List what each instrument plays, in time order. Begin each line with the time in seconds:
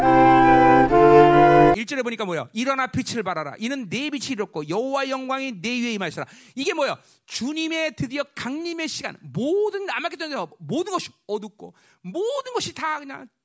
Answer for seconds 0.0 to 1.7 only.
0.00 cello C3, clarinet E4, viola C5, flute G5
0.43 viola B4
0.88 cello D3, clarinet F4, viola A4, flute F5
1.32 viola B4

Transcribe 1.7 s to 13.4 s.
1절에 보니까 뭐야? 일어나 빛을 발하라. 이는 내 빛이 이롭고 여호와 영광이 내 위에 임하시라. 이게 뭐야? 주님의 드디어 강림의 시간. 모든 아마겟돈 모든 것이 어둡고 모든 것이 다 그냥